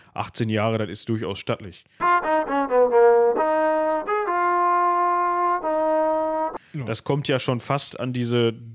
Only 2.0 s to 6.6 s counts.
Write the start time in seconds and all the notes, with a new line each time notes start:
2.00 F4
2.23 D#4
2.48 C#4
2.68 B3
2.90 A#3
3.37 D#4
4.07 G#4
4.26 F4
5.62 D#4